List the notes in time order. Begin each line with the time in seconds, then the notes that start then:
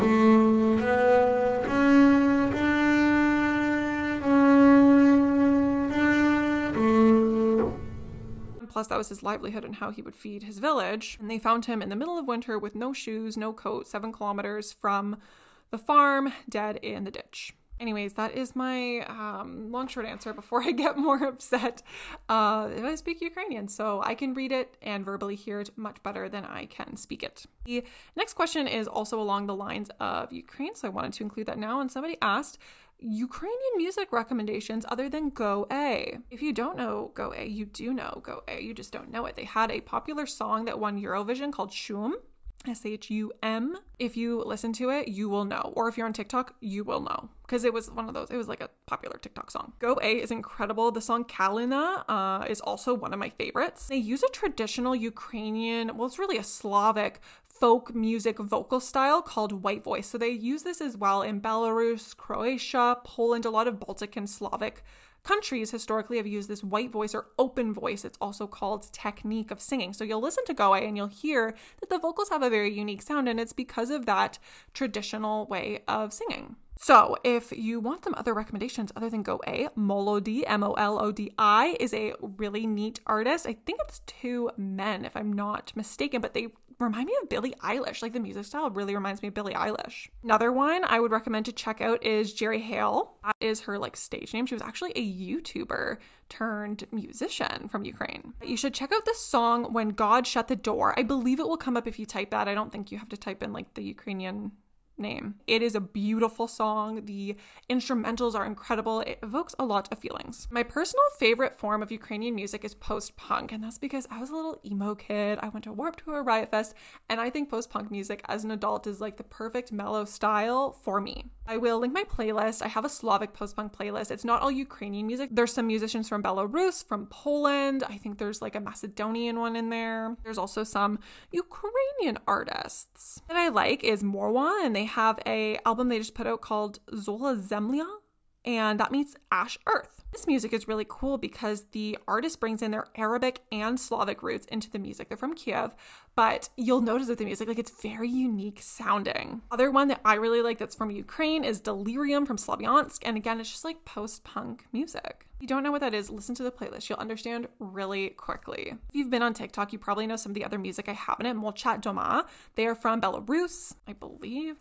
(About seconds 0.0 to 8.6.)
0.00 A3
0.80 B3
1.67 C#4
2.53 D4
4.21 C#4
5.90 D4
6.75 A3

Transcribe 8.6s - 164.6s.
Plus, that was his livelihood and how he would feed his village. And they found him in the middle of winter with no shoes, no coat, seven kilometers from the farm, dead in the ditch. Anyways, that is my um, long short answer before I get more upset. Uh, I speak Ukrainian, so I can read it and verbally hear it much better than I can speak it. The next question is also along the lines of Ukraine, so I wanted to include that now. And somebody asked, Ukrainian music recommendations other than Go A. If you don't know Go A, you do know Go A. You just don't know it. They had a popular song that won Eurovision called Shum. S H U M. If you listen to it, you will know. Or if you're on TikTok, you will know. Because it was one of those, it was like a popular TikTok song. Go A is incredible. The song Kalina uh, is also one of my favorites. They use a traditional Ukrainian, well, it's really a Slavic folk music vocal style called white voice. So they use this as well in Belarus, Croatia, Poland, a lot of Baltic and Slavic countries historically have used this white voice or open voice. It's also called technique of singing. So you'll listen to Go and you'll hear that the vocals have a very unique sound, and it's because of that traditional way of singing. So, if you want some other recommendations other than Go A, Molodi, M O L O D I, is a really neat artist. I think it's two men, if I'm not mistaken, but they remind me of Billie Eilish. Like the music style really reminds me of Billie Eilish. Another one I would recommend to check out is Jerry Heil. That is her like stage name. She was actually a YouTuber turned musician from Ukraine. You should check out the song When God Shut the Door. I believe it will come up if you type that. I don't think you have to type in like the Ukrainian name. It is a beautiful song. The instrumentals are incredible. It evokes a lot of feelings. My personal favorite form of Ukrainian music is post punk, and that's because I was a little emo kid. I went to Warped Tour, Riot Fest, and I think post punk music as an adult is like the perfect mellow style for me. I will link my playlist. I have a Slavic post punk playlist. It's not all Ukrainian music. There's some musicians from Belarus, from Poland. I think there's like a Macedonian one in there. There's also some Ukrainian artists that I like is Morwa, and they have a album they just put out called Zola Zemlya, and that means ash earth. This music is really cool because the artist brings in their Arabic and Slavic roots into the music. They're from Kiev, but you'll notice with the music, like it's very unique sounding. Other one that I really like that's from Ukraine is Delirium from Slavyansk, and again, it's just like post-punk music. If you don't know what that is, listen to the playlist. You'll understand really quickly. If you've been on TikTok, you probably know some of the other music I have in it. Molchat Doma. They are from Belarus, I believe.